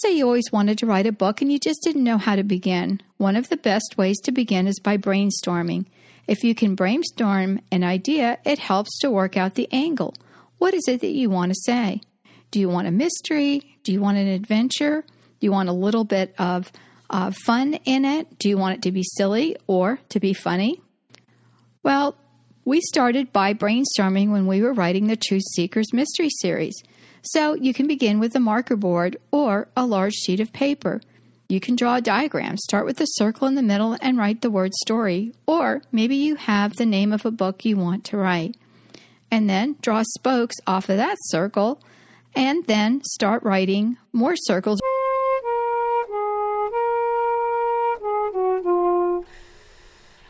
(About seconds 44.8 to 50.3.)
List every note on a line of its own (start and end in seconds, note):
44.80 45.41 C5
45.41 46.05 A#4
46.06 46.70 G#4
46.70 47.97 A#4
47.99 48.30 G#4
48.30 48.60 F#4
48.60 49.24 F4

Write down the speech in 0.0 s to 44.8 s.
say you always wanted to write a book and you just didn't know how to begin. One of the best ways to begin is by brainstorming. If you can brainstorm an idea, it helps to work out the angle. What is it that you want to say? Do you want a mystery? Do you want an adventure? Do you want a little bit of uh, fun in it? Do you want it to be silly or to be funny? Well, we started by brainstorming when we were writing the Truth Seekers Mystery Series. So you can begin with a marker board or a large sheet of paper. You can draw a diagram, start with a circle in the middle and write the word story, or maybe you have the name of a book you want to write. And then draw spokes off of that circle and then start writing more circles